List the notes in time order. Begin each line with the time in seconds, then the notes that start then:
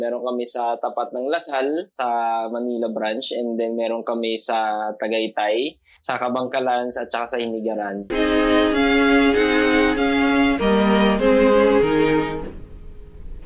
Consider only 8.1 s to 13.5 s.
8.10 C4 D#4 G#4 D#5
8.71 C#4 F5
9.34 C4 D#4 F#5
9.95 C#4 F5
10.58 G3 A#3 A#4 D#5
11.18 G#3 C4 G#4 C5
11.52 C#4
11.80 D#3 D#4 A#4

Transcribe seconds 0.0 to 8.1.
Meron kami sa tapat ng Lasal, sa Manila branch, and then meron kami sa Tagaytay, sa Kabangkalan, at saka sa Hinigaran.